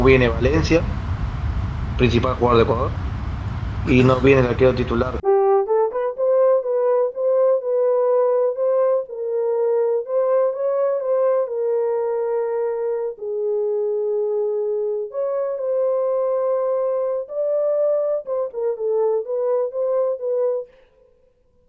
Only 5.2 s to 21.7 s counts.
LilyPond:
\new Staff \with { instrumentName = "horn" } { \time 4/4 \tempo 4 = 124 g'4 a'8 b'8 c''4 b'4 | c''4 b'2 c''4 | ais'2 c''4 cis''4 | c''4 ais'2.~ |
ais'8 gis'2.~ gis'8~ | gis'8 cis''4 c''2~ c''8~ | c''4 d''2 c''8 ais'8 | a'4 b'4 c''4 b'4 | }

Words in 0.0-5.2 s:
viene Valencia, principal jugador de Ecuador, y no viene el arquero titular,